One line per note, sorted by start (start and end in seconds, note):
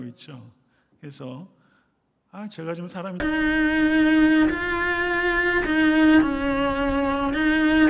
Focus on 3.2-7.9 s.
3.20 4.49 D#4
4.49 5.63 F4
5.65 6.21 D#4
6.21 7.33 C#4
7.33 7.89 D#4